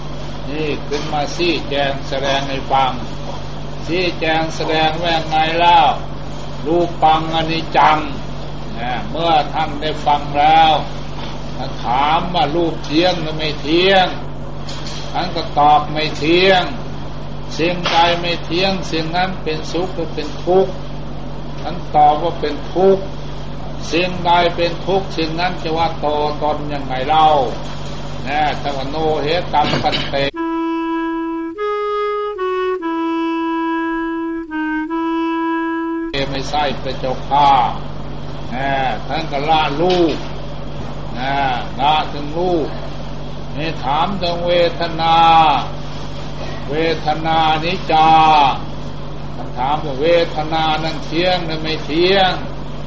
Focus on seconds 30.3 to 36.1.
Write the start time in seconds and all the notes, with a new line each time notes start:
30.33 E4
31.55 G#4
32.35 F#4
32.79 E4
34.47 D#4
34.87 E4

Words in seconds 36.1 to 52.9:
ไม่ใช่ประจกข้าท่านก็ละลูกแนะละถึงลูกนี่ถามถึงเวทนาเวทนานิจาท่านถามว่าเวทนานั้นเที่ยงหรือไม่เที่ยง